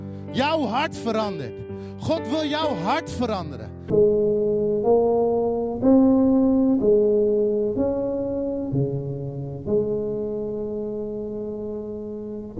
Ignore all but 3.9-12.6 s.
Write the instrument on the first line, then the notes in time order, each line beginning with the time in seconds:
tuba
3.90 G#3
4.83 A#3
5.82 C4
6.80 G#3
7.76 C#4
8.72 C#3
9.66 G#3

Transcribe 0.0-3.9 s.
Jouw hart verandert. God wil jouw hart veranderen.